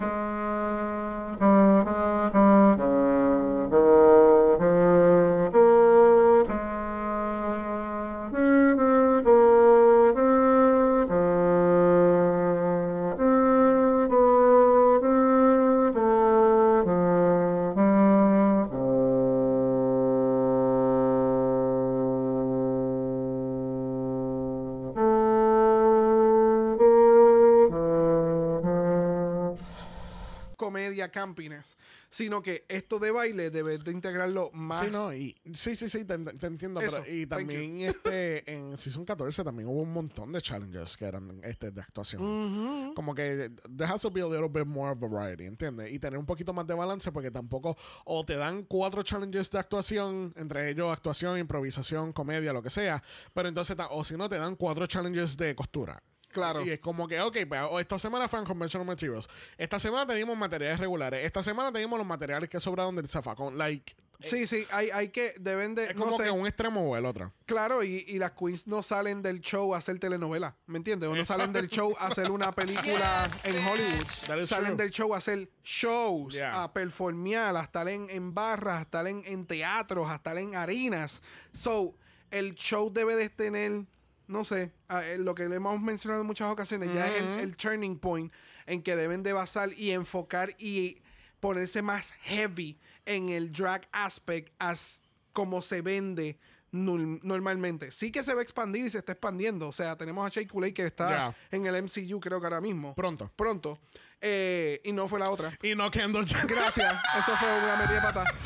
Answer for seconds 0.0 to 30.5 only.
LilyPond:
\new Staff \with { instrumentName = "bassoon" } { \time 4/4 \tempo 4 = 65 gis4. g8 gis8 g8 cis4 | dis4 f4 ais4 gis4~ | gis4 cis'8 c'8 ais4 c'4 | f2~ f16 c'4 b8.~ |
b16 c'4 a4 f4 g8.~ | g16 c2.~ c8.~ | c2. a4~ | a4 ais4 e4 f4 | }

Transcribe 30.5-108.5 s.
comedia campiness, sino que esto de baile debes de integrarlo más. Sí, no, y, sí, sí, sí, te, te entiendo. Eso, pero- y también este, en Season 14 también hubo un montón de challenges que eran este, de actuación. Como que there has to be a little bit more variety, ¿entiendes? Y tener un poquito más de balance porque tampoco o te dan cuatro challenges de actuación, entre ellos actuación, improvisación, comedia, lo que sea, pero entonces, o si no, te dan cuatro challenges de costura. Claro. Y es como que, ok, pues, o esta semana fueron conventional materials. Esta semana teníamos materiales regulares. Esta semana teníamos los materiales que sobraron del zafacón. Like, Sí, sí, hay, hay que, deben de, es no como sé, que un extremo o el otro. claro, y, y las queens no salen del show a hacer telenovela, ¿me entiendes? O no salen del show a hacer una película Yes, en. Hollywood. Salen true. del show a hacer shows, Yeah. a performear, a estar en, en barras, a estar en, en teatros, a estar en arenas. So, el show debe de tener, no sé, eh, lo que le hemos mencionado en muchas ocasiones, ya es el, el turning point en que deben de basar y enfocar y ponerse más heavy en el drag aspect as como se vende normalmente. Sí que se va a expandir y se está expandiendo. O sea, tenemos a Shea Coulee que está Yeah. en el MCU creo que ahora mismo. Pronto. Pronto. Eh, y no fue la otra. Y no Kendall. Gracias. Eso fue una metida de pata.